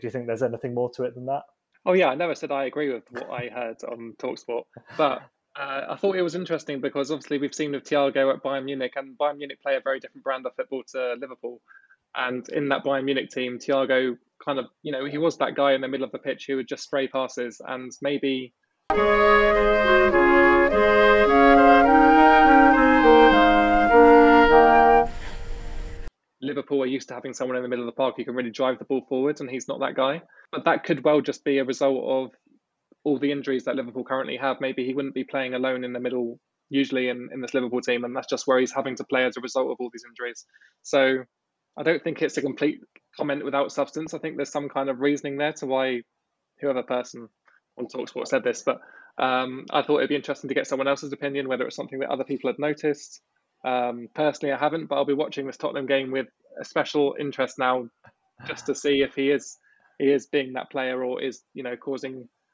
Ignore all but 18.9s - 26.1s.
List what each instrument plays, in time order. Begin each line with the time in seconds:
18.90 clarinet G#4, oboe C#5, flute D#5
18.96 bassoon G#3
19.55 oboe C5
19.84 clarinet F#4
20.09 bassoon C#3, clarinet F4, oboe G#4, flute C#5
20.68 bassoon G#3, clarinet G#4, oboe C5, flute D#5
21.25 bassoon C#4, oboe C#5, flute F5
21.57 oboe C5
21.83 clarinet D#4, oboe A#4, flute G5
22.15 bassoon D#4
22.44 bassoon C#4
22.72 bassoon C4, oboe C5, flute G#5
23.02 bassoon A#3, flute G5
23.30 bassoon G#3, flute F5
23.89 bassoon A#3, clarinet D4, oboe A#4
24.47 bassoon D#3, clarinet A#3, flute G5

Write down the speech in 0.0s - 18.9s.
Do you think there's anything more to it than that? Oh yeah, I never said I agree with what I heard on Talksport, but uh, I thought it was interesting because obviously we've seen with Thiago at Bayern Munich, and Bayern Munich play a very different brand of football to Liverpool. And in that Bayern Munich team, Thiago kind of, you know, he was that guy in the middle of the pitch who would just spray passes, and maybe